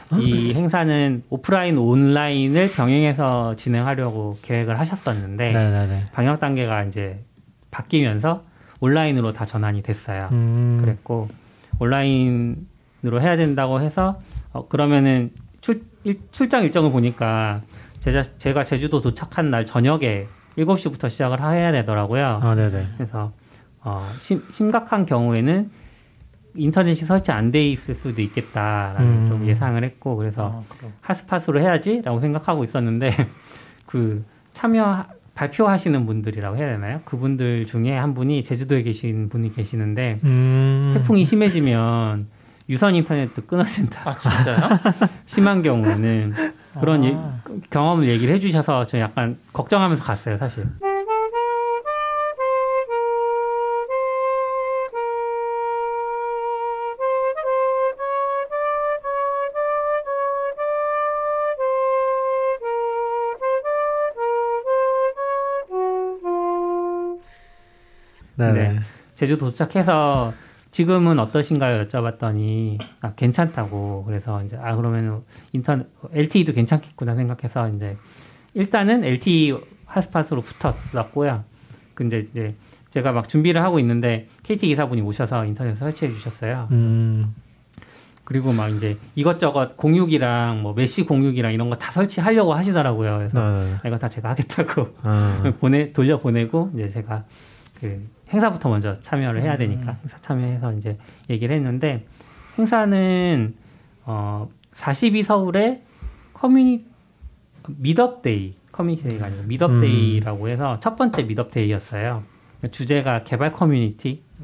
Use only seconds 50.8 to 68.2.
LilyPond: \new Staff \with { instrumentName = "saxophone" } { \time 4/4 \tempo 4 = 117 g'8 a'8 ais'4 d''4 c''4 | ais'2 c''2 | ais'1 | c''8. dis''16 c''4 cis''4 d''4 |
cis''4 d''4 cis''4 d''4~ | d''4 c''2 ais'4~ | ais'8 c''8 d''4 ais'4 c''4 | cis''4 fis'4 f'2 | }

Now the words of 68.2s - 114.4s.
네네. 네. 제주도 도착해서 지금은 어떠신가요? 여쭤봤더니 아, 괜찮다고 그래서 이제 아 그러면 인터넷 LTE도 괜찮겠구나 생각해서 이제 일단은 LTE 핫스팟으로 붙었었고요. 근데 이제 제가 막 준비를 하고 있는데 KT 기사분이 오셔서 인터넷 설치해 주셨어요. 음. 그리고 막 이제 이것저것 공육이랑 뭐 메시 공육이랑 이런 거 다 설치하려고 하시더라고요. 그래서 네. 이거 다 제가 하겠다고 아. 보내 돌려 보내고 이제 제가 그 행사부터 먼저 참여를 해야 되니까 행사 참여해서 이제 얘기를 했는데 행사는 어 42 서울의 커뮤니 meetup day 커뮤니티가 아니고 meetup day라고 해서 첫 번째 meetup day였어요. 주제가 개발 커뮤니티